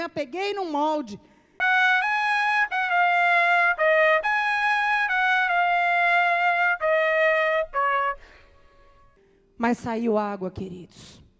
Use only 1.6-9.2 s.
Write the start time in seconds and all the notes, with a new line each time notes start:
1.60 F#5
2.01 G#5
2.70 F#5
2.90 F5
3.77 D#5
4.22 G#5
5.09 F#5
5.48 F5
6.80 D#5
7.73 C#5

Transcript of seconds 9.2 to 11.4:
Mas saiu água, queridos.